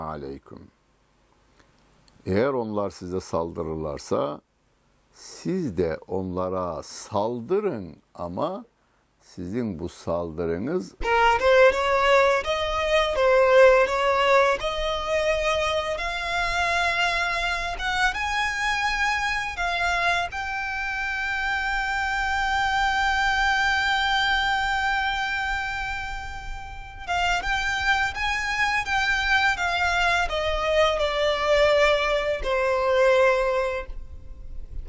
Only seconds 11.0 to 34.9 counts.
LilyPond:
\new Staff \with { instrumentName = "violin" } { \time 4/4 \tempo 4 = 84 ais'8 c''8 cis''4 dis''4 c''4 | cis''4 dis''2 f''4~ | f''4. fis''8 gis''2 | f''4 g''2.~ |
g''1~ | g''2~ g''8 f''8 g''4 | gis''4 g''4 f''4 dis''4 | d''2 c''2 | }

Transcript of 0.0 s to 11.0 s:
عَلَيْكُمْ Eğer onlar size saldırırlarsa siz de onlara saldırın ama sizin bu saldırınız